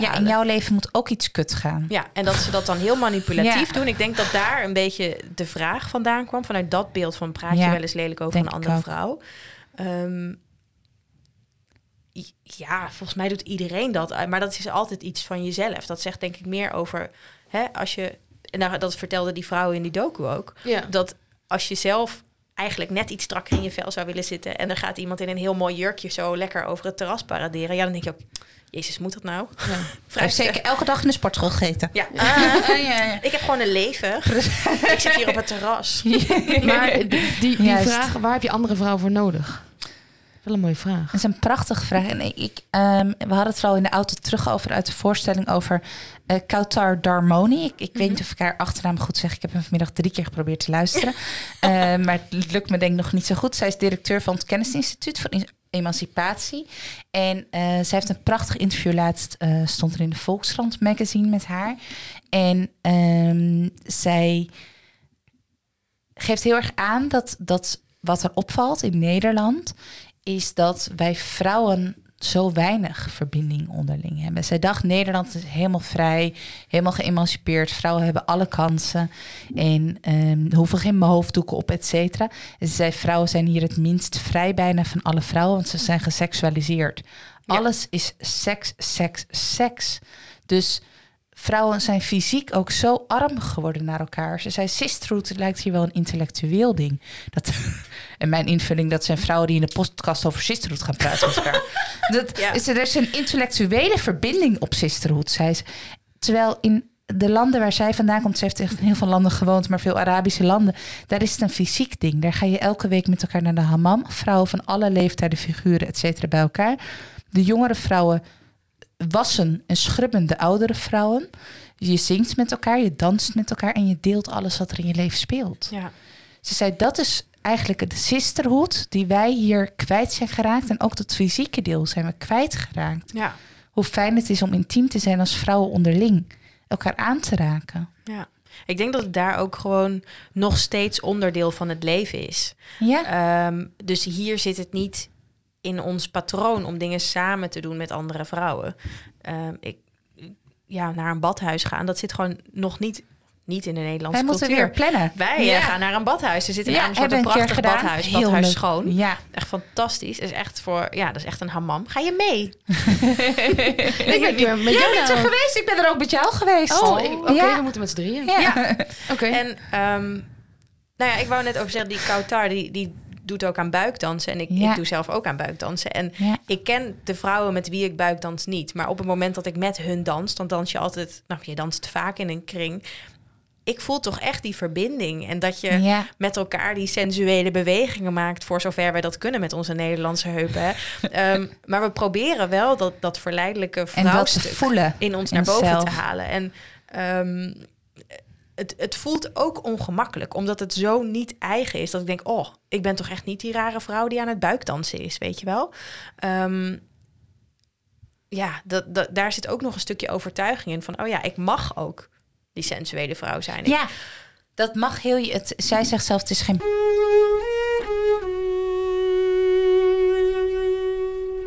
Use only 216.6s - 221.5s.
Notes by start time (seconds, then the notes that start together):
216.60 G#4
217.41 A#4
217.84 G#4
218.21 F#4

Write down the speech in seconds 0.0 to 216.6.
Ja, halen. in jouw leven moet ook iets kut gaan. Ja, en dat ze dat dan heel manipulatief Ja. doen. Ik denk dat daar een beetje de vraag vandaan kwam. Vanuit dat beeld van praat je Ja, wel eens lelijk over een andere vrouw. Ehm, ja, volgens mij doet iedereen dat. eh, Maar dat is altijd iets van jezelf. Dat zegt denk ik meer over... Hè, als je, en dat vertelde die vrouw in die docu ook. Ja. Dat als je zelf eigenlijk net iets strakker in je vel zou willen zitten... en er gaat iemand in een heel mooi jurkje zo lekker over het terras paraderen... ja, dan denk je ook... Jezus, moet dat nou? Ja. Vrij heeft zeker elke dag in de sportschool gegeten. Ja. Ah, ja, ja. Ik heb gewoon een leven. ik zit hier op het terras. Maar die, die, die vraag, waar heb je andere vrouwen voor nodig? Wel een mooie vraag. Dat is een prachtige vraag. En ik, ehm, we hadden het wel in de auto terug over uit de voorstelling over eh Kautar Darmoni. Ik, ik weet niet of ik haar achternaam goed zeg. Ik heb hem vanmiddag drie keer geprobeerd te luisteren. Eh, maar het lukt me denk ik nog niet zo goed. Zij is directeur van het Kennisinstituut voor Emancipatie. En eh, zij heeft een prachtig interview laatst, stond er in de Volkskrant magazine met haar. En ehm, zij geeft heel erg aan dat, dat wat er opvalt in Nederland, is dat wij vrouwen zo weinig verbinding onderling hebben. Zij dacht Nederland is helemaal vrij, helemaal geëmancipeerd. Vrouwen hebben alle kansen en ehm, hoeven geen hoofddoeken op, et cetera. En ze zei, vrouwen zijn hier het minst vrij bijna van alle vrouwen, want ze zijn geseksualiseerd. Ja. Alles is seks, seks, seks. Dus vrouwen zijn fysiek ook zo arm geworden naar elkaar. Ze zei, sisterhood lijkt hier wel een intellectueel ding. Dat, en mijn invulling, dat zijn vrouwen die in de podcast over sisterhood gaan praten met elkaar. Dat, Ja. is, er is een intellectuele verbinding op sisterhood, zei ze. Terwijl in de landen waar zij vandaan komt, ze heeft echt in heel veel landen gewoond, maar veel Arabische landen, daar is het een fysiek ding. Daar ga je elke week met elkaar naar de hammam. Vrouwen van alle leeftijden, figuren, et cetera, bij elkaar. De jongere vrouwen wassen en schrubben de oudere vrouwen. Je zingt met elkaar, je danst met elkaar en je deelt alles wat er in je leven speelt. Ja. Ze zei dat is eigenlijk de sisterhood die wij hier kwijt zijn geraakt. En ook dat fysieke deel zijn we kwijtgeraakt. Ja. Hoe fijn het is om intiem te zijn als vrouwen onderling. Elkaar aan te raken. ja. Ik denk dat het daar ook gewoon nog steeds onderdeel van het leven is. Ja, Ehm, dus hier zit het niet in ons patroon om dingen samen te doen met andere vrouwen. Ehm, ik, ja, naar een badhuis gaan, dat zit gewoon nog niet, niet in de Nederlandse wij moeten cultuur. weer plannen. Wij eh, Ja. gaan naar een badhuis. Er zit in Ja, Amersfoort een prachtig badhuis. Heel Badhuis leuk. Schoon. Ja. Echt fantastisch. is echt voor, ja, dat is echt een hammam. Ga je mee? Ik ben hier met Jij jou bent er geweest, ik ben er ook met jou geweest. Oh, ik- oké, Ja. we moeten met z'n drieën. Ja. Ja. Oké. En ehm, nou ja, ik wou net over zeggen, die Kautar, die, die doet ook aan buikdansen. En ik, Ja. ik doe zelf ook aan buikdansen. En Ja. ik ken de vrouwen met wie ik buikdans niet. Maar op het moment dat ik met hun dans, dan dans je altijd... Nou, je danst vaak in een kring. Ik voel toch echt die verbinding. En dat je Ja. met elkaar die sensuele bewegingen maakt... voor zover wij dat kunnen met onze Nederlandse heupen. Ehm, maar we proberen wel dat, dat verleidelijke En dat te vrouwstuk voelen. in ons naar boven te halen. En ehm, het, het voelt ook ongemakkelijk, omdat het zo niet eigen is. Dat ik denk, oh, ik ben toch echt niet die rare vrouw die aan het buikdansen is, weet je wel? Ehm, ja, dat, dat, daar zit ook nog een stukje overtuiging in van, oh ja, ik mag ook die sensuele vrouw zijn. Ik- Ja, dat mag heel je. Het, zij zegt zelf: het is geen